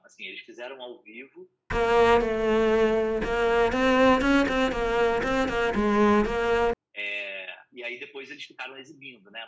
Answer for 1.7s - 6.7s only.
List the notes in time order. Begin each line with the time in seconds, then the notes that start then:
1.71 A#3
2.21 A3
3.23 A#3
3.72 C4
4.21 C#4
4.48 C4
4.71 A#3
5.23 C4
5.48 A#3
5.74 G#3
6.25 A#3